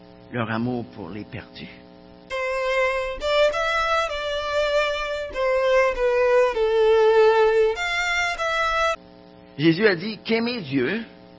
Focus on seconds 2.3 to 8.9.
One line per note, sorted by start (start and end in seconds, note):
2.30 3.18 C5
3.20 3.51 D5
3.53 4.09 E5
4.09 5.30 D5
5.33 5.94 C5
5.95 6.54 B4
6.54 7.75 A4
7.75 8.36 F5
8.37 8.95 E5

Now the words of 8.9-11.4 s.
Jésus a dit qu'aimer Dieu,